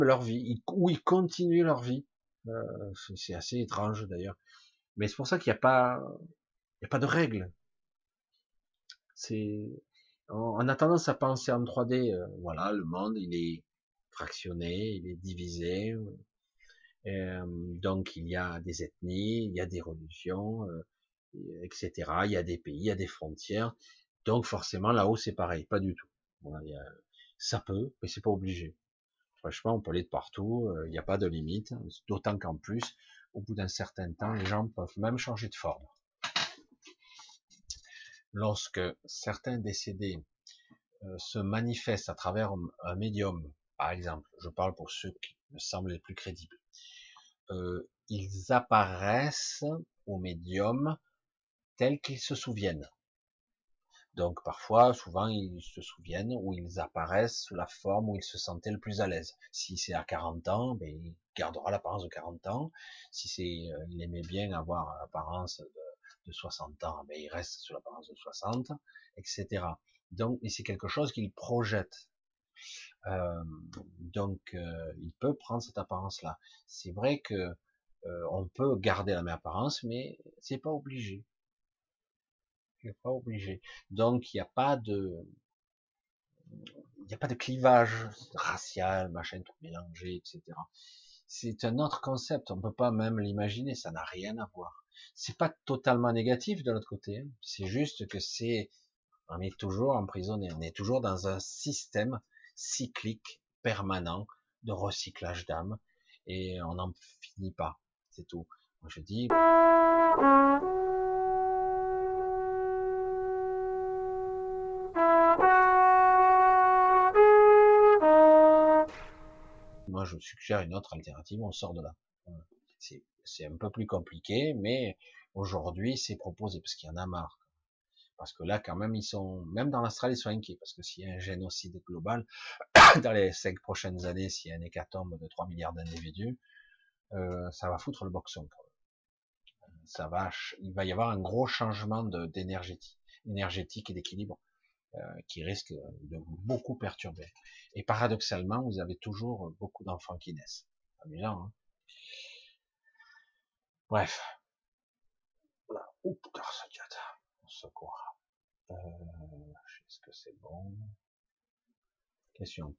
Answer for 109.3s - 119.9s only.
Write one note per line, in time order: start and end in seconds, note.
109.30 110.17 E4
110.19 110.61 C#4
110.61 114.95 F#4
114.95 115.38 E4
115.40 117.14 F#4
117.14 118.00 G#4
118.00 118.87 D#4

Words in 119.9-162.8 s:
moi je suggère une autre alternative, on sort de là. C'est un peu plus compliqué, mais aujourd'hui c'est proposé parce qu'il y en a marre. Parce que là, quand même, ils sont, même dans l'Australie, ils sont inquiets, parce que s'il y a un génocide global, dans les cinq prochaines années, s'il y a un hécatombe de 3 milliards d'individus, euh, ça va foutre le boxon. Ça va, il va y avoir un gros changement d'énergie, énergétique et d'équilibre euh, qui risque de beaucoup perturber. Et paradoxalement, vous avez toujours beaucoup d'enfants qui naissent. Amusant, hein Bref. Voilà. Oh putain, ça On secours. Euh, est-ce que c'est bon? Question.